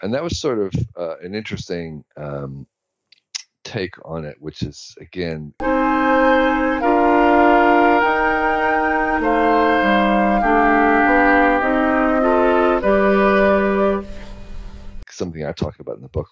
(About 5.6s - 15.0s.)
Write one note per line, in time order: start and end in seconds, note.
5.60 6.82 C4
5.60 6.81 D#4
5.60 6.81 C5
5.60 6.80 G#5
6.80 8.02 D4
6.80 8.01 F4
6.80 9.20 A#4
6.80 8.00 F5
8.00 10.40 D#4
8.00 9.19 D#4
8.00 9.20 G5
9.19 9.79 A3
9.19 10.40 C5
9.19 11.60 F5
9.82 10.42 G3
10.40 11.02 A3
10.40 11.61 D4
10.40 12.20 G4
11.05 11.60 B3
11.60 12.81 C4
11.60 12.20 D#4
11.60 12.80 D#5
12.20 12.80 F4
12.20 12.81 A4
12.81 14.02 G3
12.81 14.03 G4
12.81 14.01 B4
12.81 14.01 D5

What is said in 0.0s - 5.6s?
and that was sort of uh, an interesting um, take on it, which is again